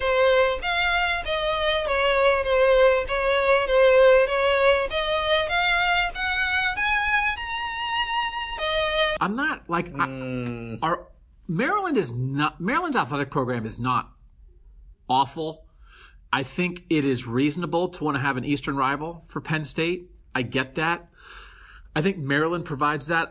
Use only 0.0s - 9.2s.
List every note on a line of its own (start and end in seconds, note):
0.00 0.58 C5
0.62 1.23 F5
1.25 1.86 D#5
1.86 2.43 C#5
2.43 3.04 C5
3.08 3.67 C#5
3.67 4.26 C5
4.26 4.88 C#5
4.90 5.48 D#5
5.48 6.09 F5
6.14 6.76 F#5
6.76 7.36 G#5
7.36 8.58 A#5
8.58 9.17 D#5